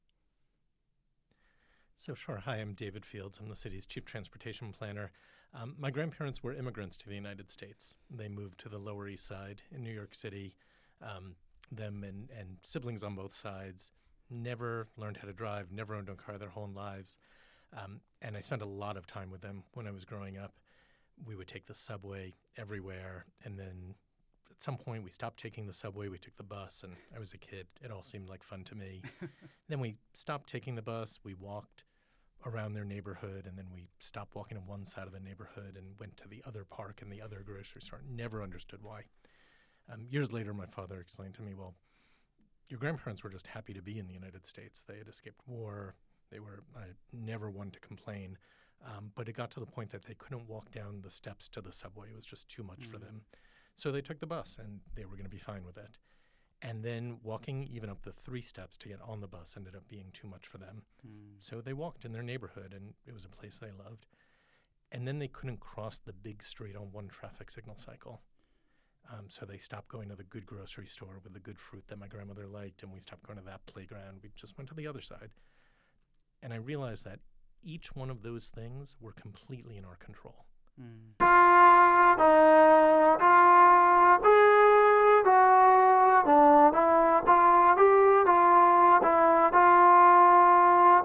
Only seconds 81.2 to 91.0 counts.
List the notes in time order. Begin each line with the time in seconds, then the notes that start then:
81.20 F4
82.18 D#4
83.19 F4
84.23 G#4
85.25 F#4
86.25 D4
86.73 E4
87.26 F4
87.77 G4
88.26 F4
89.02 E4
89.52 F4